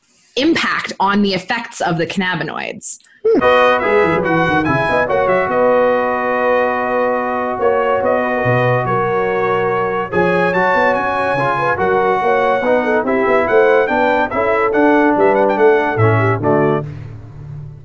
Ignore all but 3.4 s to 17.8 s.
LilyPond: <<
  \new Staff \with { instrumentName = "trumpet" } { \time 4/4 \tempo 4 = 143 dis''4 e''4 fis''4 gis''4 | fis''8 e''8 dis''2.~ | dis''2 cis''4 dis''4~ | dis''4 cis''2. |
gis''4 a''4 gis''2 | fis''2. e''4 | fis''4 g''4 e''4 fis''4 | e''8 fis''16 g''16 fis''4 e''4 d''4 | }
  \new Staff \with { instrumentName = "horn" } { \time 4/4 b'2. e''8 dis''8 | cis''4 b'2.~ | b'2 cis''4. b'16 ais'16 | b'4 ais'2. |
cis''2.~ cis''8 b'8 | ais'4 cis''4 b'8 a'8 g'4 | c''4 b'4 a'2 | b'4 a'4. g'8 fis'4 | }
  \new Staff \with { instrumentName = "trombone" } { \time 4/4 fis'4 gis'4 fis'4 e'4 | fis'1~ | fis'1~ | fis'1 |
gis'4 fis'2 f'4 | fis'2 dis'4 e'4~ | e'4 d'4 e'4 d'4~ | d'2 cis'4 a4 | }
  \new Staff \with { instrumentName = "tuba" } { \time 4/4 b4 gis8 e16 fis16 e8 dis8 cis8 b8 | ais8 fis8 b2.~ | b2 ais4 b4 | b,4 fis2. |
f4 fis8 b8 cis'4 cis4 | fis4 ais4 b4 c'8 b8 | a4 b4 cis'4 d'4 | g4 a4 a,4 d4 | }
>>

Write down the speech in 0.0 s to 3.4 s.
impact on the effects of the cannabinoids. Hmm.